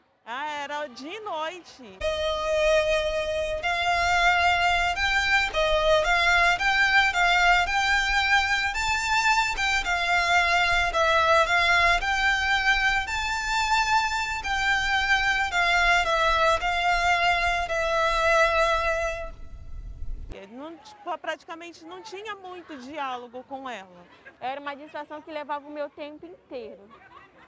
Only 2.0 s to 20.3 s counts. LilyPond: \new Staff \with { instrumentName = "violin" } { \time 4/4 \tempo 4 = 111 dis''2. f''4~ | f''4. g''4 dis''4 f''8~ | f''8 g''4 f''4 g''4.~ | g''8 a''4. g''8 f''4.~ |
f''8 e''4 f''4 g''4.~ | g''8 a''2~ a''8 g''4~ | g''4 f''4 e''4 f''4~ | f''4 e''2. | }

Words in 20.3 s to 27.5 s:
Não, tipo, praticamente não tinha muito diálogo com ela. Era uma distração que levava o meu tempo inteiro.